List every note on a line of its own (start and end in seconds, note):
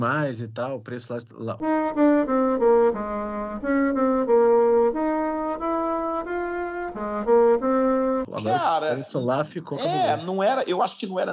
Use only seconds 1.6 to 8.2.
1.60 1.93 D#4
1.94 2.26 D4
2.26 2.59 C4
2.59 2.92 A#3
2.93 3.60 G#3
3.62 3.94 C#4
3.94 4.26 C4
4.26 4.92 A#3
4.92 5.59 D#4
5.59 6.25 E4
6.25 6.92 F4
6.94 7.25 G#3
7.25 7.58 A#3
7.60 8.25 C4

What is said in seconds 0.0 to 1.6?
mais e tal, o preço lá,